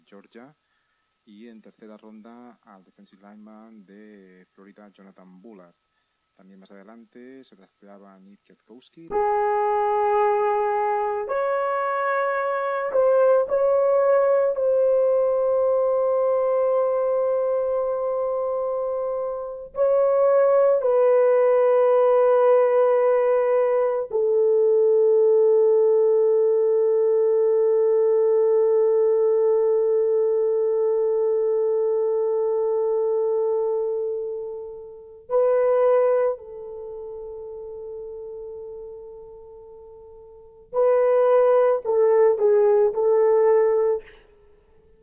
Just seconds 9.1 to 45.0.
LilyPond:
\new Staff \with { instrumentName = "horn" } { \time 4/4 \tempo 4 = 55 gis'2 cis''4. c''8 | cis''4 c''2.~ | c''4.~ c''16 cis''4 b'4~ b'16~ | b'4.~ b'16 a'2~ a'16~ |
a'1~ | a'1 | b'4 a'2.~ | a'4 b'4 a'8 gis'8 a'4 | }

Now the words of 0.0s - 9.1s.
Georgia, y en tercera ronda al defensive lineman de Florida, Jonathan Bullard. También más adelante se drafteaba Nick Kwiatkowski,